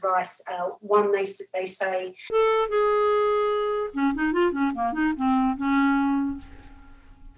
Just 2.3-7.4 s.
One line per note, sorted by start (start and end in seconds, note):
2.30 2.68 A4
2.68 3.90 G#4
3.93 4.13 C#4
4.14 4.32 D#4
4.32 4.51 F4
4.51 4.72 C#4
4.74 4.92 A#3
4.92 5.12 D#4
5.16 5.56 C4
5.56 6.37 C#4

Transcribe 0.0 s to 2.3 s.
rice. Uh, one, they, they say,